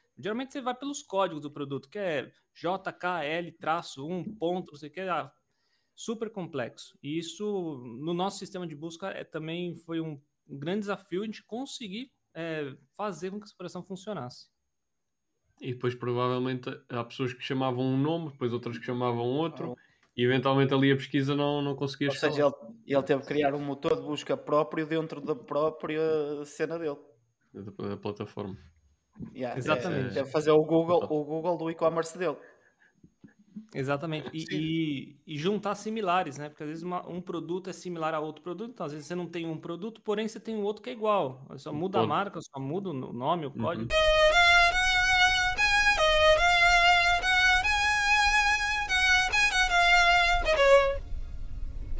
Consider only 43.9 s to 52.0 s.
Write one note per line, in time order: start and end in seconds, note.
43.90 44.32 D#5
44.32 44.71 F5
44.71 45.55 F#5
45.57 45.97 G#5
45.97 46.37 D#5
46.37 47.21 F5
47.21 47.63 F#5
47.63 48.88 G#5
48.88 49.29 F#5
49.32 49.51 G#5
49.51 49.69 F#5
49.69 50.42 F5
50.45 50.55 D#5
50.56 50.98 C#5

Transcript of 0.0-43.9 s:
Geralmente você vai pelos códigos do produto, que é JKL-1, ponto, não sei o que, ah, super complexo. E isso, no nosso sistema de busca, é, também foi um, um grande desafio a gente conseguir é, fazer com que essa operação funcionasse. E depois, provavelmente, há pessoas que chamavam um nome, depois outras que chamavam outro, oh. e eventualmente ali a pesquisa não, não conseguia Ou seja, ele, ele, teve que criar um motor de busca próprio dentro da própria cena dele. Da, da plataforma. Yeah, Exatamente. É, teve que fazer o Google, o Google do e-commerce dele. Exatamente. E, e, e, juntar similares, né? Porque às vezes uma, um produto é similar a outro produto, então às vezes você não tem um produto, porém você tem um outro que é igual. Só muda a marca, só muda o nome, o uhum. código.